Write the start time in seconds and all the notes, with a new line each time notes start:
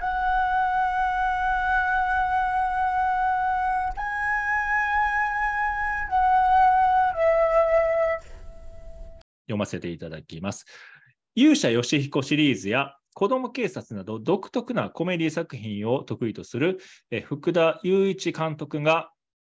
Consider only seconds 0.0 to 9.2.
0.00 F#5
3.96 G#5
6.07 F#5
7.13 E5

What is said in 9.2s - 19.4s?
読ませていただきます。勇者ヨシヒコシリーズや子供警察など独特なコメディ作品を得意とする、えー福田雄一監督が、